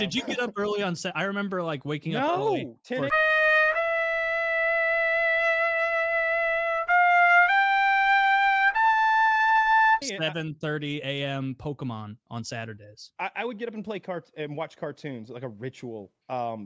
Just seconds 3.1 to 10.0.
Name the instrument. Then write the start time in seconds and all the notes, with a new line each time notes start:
trumpet
3.10 D#5
3.74 E5
6.87 F5
7.48 G5
8.74 A5